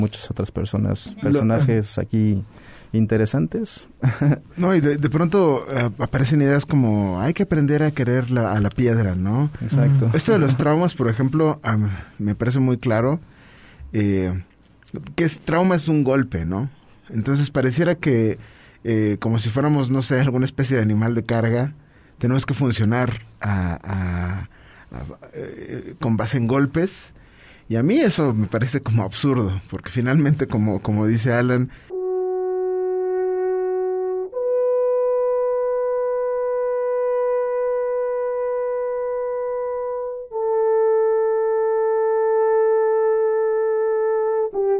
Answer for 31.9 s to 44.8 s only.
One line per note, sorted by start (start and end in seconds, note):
31.90 34.30 F#4
34.32 40.31 B4
40.31 44.51 A4
44.53 44.79 G4